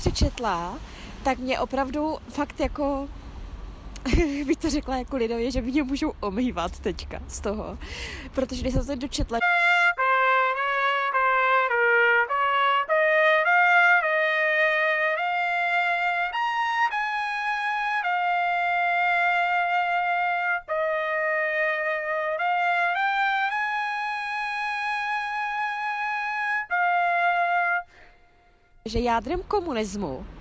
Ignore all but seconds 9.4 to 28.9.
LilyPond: \new Staff \with { instrumentName = "trumpet" } { \time 4/4 \tempo 4 = 104 f''4 c''4 cis''4 c''4 | ais'4 cis''4 dis''4 f''4 | dis''2 f''2 | ais''4 gis''2 f''4~ |
f''2.~ f''8 dis''8~ | dis''2~ dis''8 f''4 g''8~ | g''8 gis''2.~ gis''8~ | gis''2 f''2 | }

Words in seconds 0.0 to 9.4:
přečetla, tak mě opravdu fakt jako bych to řekla jako lidově, že mě můžou omývat teďka z toho. Protože když jsem se dočetla,